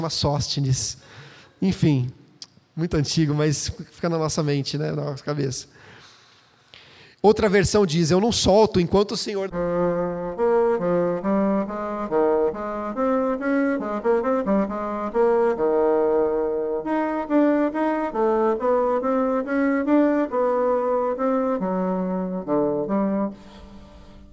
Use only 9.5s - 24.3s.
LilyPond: \new Staff \with { instrumentName = "bassoon" } { \time 4/4 \tempo 4 = 139 f2 ais4 f4 | g4 gis4 dis4 gis4 | c'4 cis'4 gis8 ais8 c'8 g8 | gis4 ais4 dis2~ |
dis4 dis'4 d'4 dis'4 | a4 b4 c'4 cis'4 | d'4 b2 c'4 | fis2 d4 g4 | }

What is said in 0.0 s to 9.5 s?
chama Sóstenes. Enfim, muito antigo, mas fica na nossa mente, né, na nossa cabeça. Outra versão diz: Eu não solto enquanto o Senhor